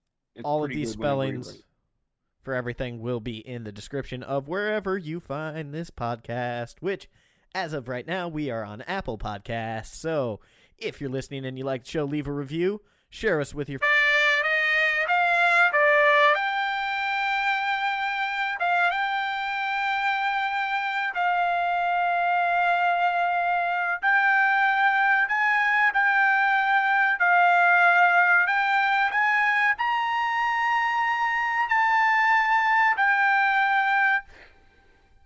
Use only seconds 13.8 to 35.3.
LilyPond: \new Staff \with { instrumentName = "trumpet" } { \time 4/4 \tempo 4 = 94 d''4 dis''4 f''4 d''4 | g''2.~ g''8 f''8 | g''2.~ g''8 f''8~ | f''1 |
g''2 gis''4 g''4~ | g''4 f''2 g''4 | gis''4 ais''2. | a''2 g''2 | }